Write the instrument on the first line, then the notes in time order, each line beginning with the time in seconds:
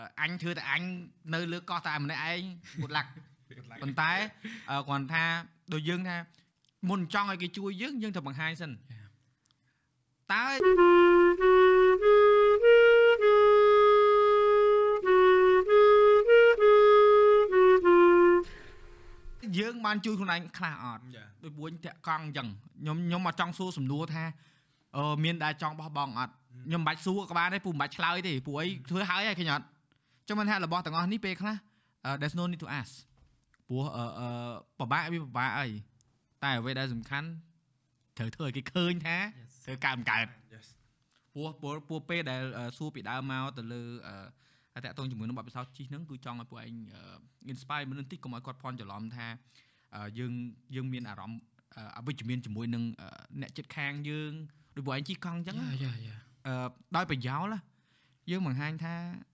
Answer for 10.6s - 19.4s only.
clarinet
10.60 F#4
10.74 F4
11.37 F#4
11.98 G#4
12.59 A#4
13.18 G#4
15.02 F#4
15.65 G#4
16.24 A#4
16.57 G#4
17.48 F#4
17.81 F4